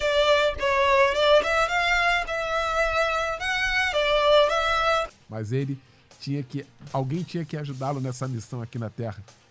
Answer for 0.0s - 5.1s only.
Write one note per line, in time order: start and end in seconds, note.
0.00 0.54 D5
0.59 1.14 C#5
1.14 1.42 D5
1.43 1.68 E5
1.68 2.24 F5
2.27 3.39 E5
3.39 3.93 F#5
3.93 4.49 D5
4.49 5.05 E5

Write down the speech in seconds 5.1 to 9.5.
mas ele tinha que alguém tinha que ajudá-lo nessa missão aqui na Terra.